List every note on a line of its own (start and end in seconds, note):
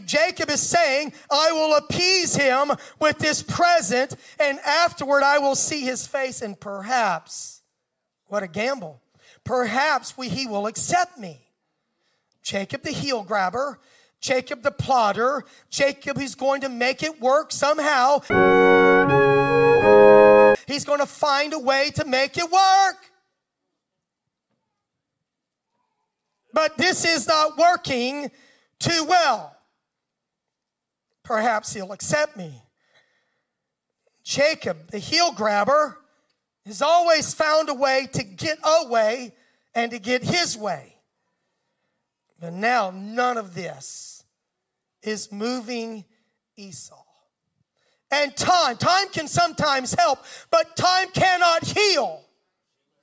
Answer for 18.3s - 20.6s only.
18.30 19.06 F#3
18.30 19.80 C#4
18.30 19.07 A#4
18.30 19.05 F#5
19.06 19.81 C#3
19.06 19.46 G#4
19.06 20.55 G#5
19.46 19.82 A#4
19.81 20.55 G#3
19.81 20.55 D#4
19.81 20.55 C5